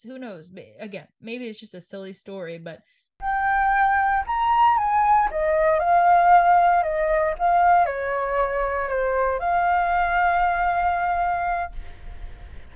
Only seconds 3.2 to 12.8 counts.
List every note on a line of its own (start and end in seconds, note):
3.20 4.23 G5
4.26 4.77 A#5
4.77 5.29 G#5
5.30 5.79 D#5
5.79 6.83 F5
6.83 7.34 D#5
7.38 7.86 F5
7.86 8.88 C#5
8.88 9.39 C5
9.39 11.72 F5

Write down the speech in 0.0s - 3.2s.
Who knows? Again, maybe it's just a silly story, but